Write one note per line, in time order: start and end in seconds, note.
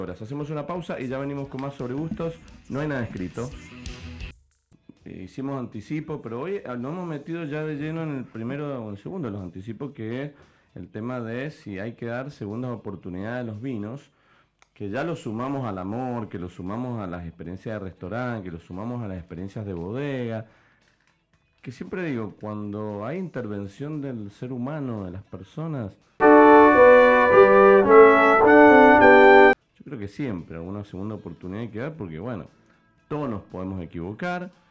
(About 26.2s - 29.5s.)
26.20 26.75 D4
26.20 27.31 F#4
26.20 26.73 A4
26.20 27.87 D5
26.75 27.30 B3
26.75 27.86 B4
27.31 27.86 G3
27.31 27.83 G4
27.83 28.41 A3
27.83 28.39 C#4
27.83 28.98 A4
27.83 28.44 E5
28.42 28.69 D4
28.42 29.53 D4
28.42 29.00 F#5
28.69 28.97 C4
28.99 29.53 B3
28.99 29.53 G4
28.99 29.53 G5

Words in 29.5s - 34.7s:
yo creo que siempre alguna segunda oportunidad hay que dar, porque bueno, todos nos podemos equivocar,